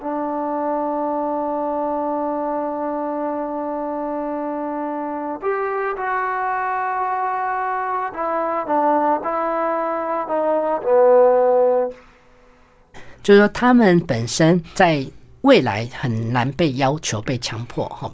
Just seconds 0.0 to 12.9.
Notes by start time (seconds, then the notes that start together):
0.00 D4
5.42 G4
5.96 F#4
8.13 E4
8.66 D4
9.23 E4
10.27 D#4
10.82 B3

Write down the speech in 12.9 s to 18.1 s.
就是说他们本身在未来很难被要求、被强迫哈。